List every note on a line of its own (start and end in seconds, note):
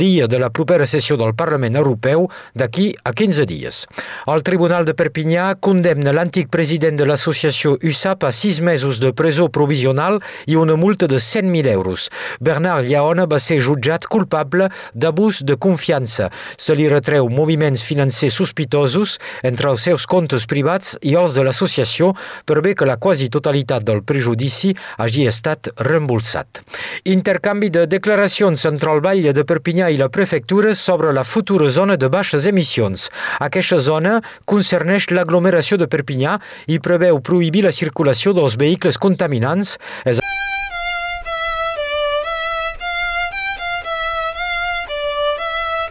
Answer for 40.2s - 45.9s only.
40.20 40.70 G5
40.70 41.22 F5
41.25 41.76 E5
41.76 42.23 D5
42.23 42.75 E5
42.80 43.31 F5
43.31 43.57 G5
43.57 43.83 F5
43.84 44.34 E5
44.34 44.86 F5
44.88 45.38 D5
45.38 45.89 E5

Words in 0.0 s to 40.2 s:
dia de la propera sessió del Parlament Europeu d'aquí a 15 dies. El Tribunal de Perpinyà condemna l'antic president de l'associació USAP a sis mesos de presó provisional i una multa de 100.000 euros. Bernard Llaona va ser jutjat culpable d'abús de confiança. Se li retreu moviments financers sospitosos entre els seus comptes privats i els de l'associació per bé que la quasi totalitat del prejudici hagi estat reembolsat. Intercanvi de declaracions entre el Vall de Perpinyà i la prefectura sobre la futura zona de baixes emissions. Aquesta zona concerneix l'aglomeració de Perpinyà i preveu prohibir la circulació dels vehicles contaminants, és